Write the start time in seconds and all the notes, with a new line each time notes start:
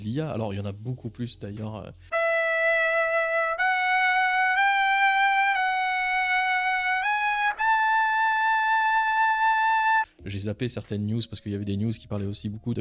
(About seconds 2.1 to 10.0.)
2.12 E5
3.57 F#5
4.56 G5
5.55 F#5
7.02 G#5
7.57 A5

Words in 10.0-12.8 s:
j'ai zappé certaines news parce qu'il y avait des news qui parlaient aussi beaucoup de